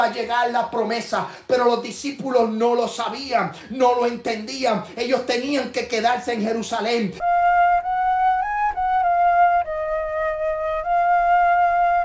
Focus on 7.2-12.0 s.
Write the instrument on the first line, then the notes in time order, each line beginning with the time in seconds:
flute
7.20 F5
7.82 F#5
8.41 G#5
8.74 F#5
9.03 F5
9.64 D#5
10.83 F5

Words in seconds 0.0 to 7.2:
a llegar la promesa. Pero los discípulos no lo sabían, no lo entendían. Ellos tenían que quedarse en Jerusalén.